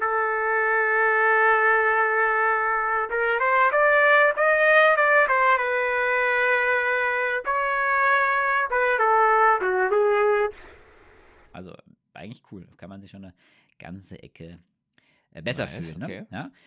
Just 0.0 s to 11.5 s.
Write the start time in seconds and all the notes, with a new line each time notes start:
0.00 A4
3.10 A#4
3.39 C5
3.71 D5
4.36 D#5
4.96 D5
5.28 C5
5.57 B4
7.45 C#5
8.70 B4
8.99 A4
9.61 F#4
9.91 G#4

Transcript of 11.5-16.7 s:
Also, eigentlich cool. Kann man sich schon eine ganze Ecke besser Nice, fühlen. Ne? okay. Ja?